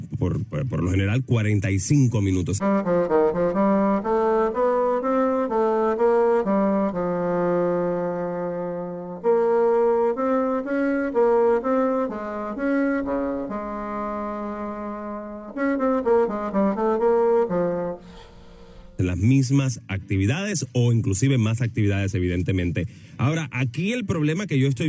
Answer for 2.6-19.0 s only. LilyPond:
\new Staff \with { instrumentName = "bassoon" } { \time 4/4 \tempo 4 = 125 g8 f8 dis8 f8 g4 a4 | b4 c'4 a4 ais4 | g4 f2.~ | f4.~ f16 ais2 c'16~ |
c'8. cis'4 ais4 c'4 gis16~ | gis8. cis'4 cis4 gis4~ gis16~ | gis2. cis'8 c'8 | ais8 gis8 g8 a8 ais4 f4 | }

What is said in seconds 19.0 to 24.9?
en las mismas actividades o inclusive más actividades, evidentemente. Ahora, aquí el problema que yo estoy